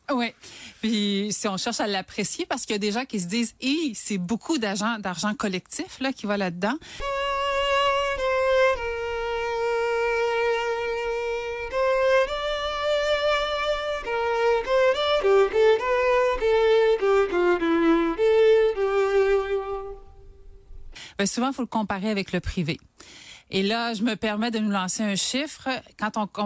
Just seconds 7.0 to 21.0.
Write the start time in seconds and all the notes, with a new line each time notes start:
7.00 C#5
8.17 C5
8.75 A#4
11.71 C5
12.27 D5
14.04 A#4
14.65 C5
14.94 D5
15.21 G4
15.52 A4
15.79 B4
16.40 A4
16.99 G4
17.31 F4
17.60 E4
18.17 A4
18.75 G4